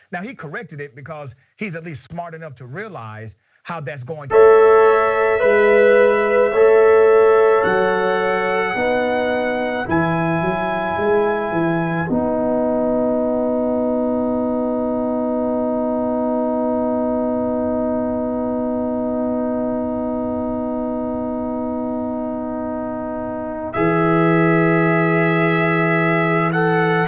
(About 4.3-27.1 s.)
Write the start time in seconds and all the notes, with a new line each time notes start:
4.30 A3 A4 C#5 E5
5.39 G#3 B4
6.52 A3 A4 C#5
7.63 F#3 F#5
8.71 B3 D#4 B4
9.85 E3 E4 G#5
10.41 F#3
10.96 G#3
11.51 E3
12.09 B3 D#4 F#5
23.73 E3 G#4 E5
26.52 A4 F#5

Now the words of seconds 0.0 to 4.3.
Now he corrected it because he's at least smart enough to realize how that's going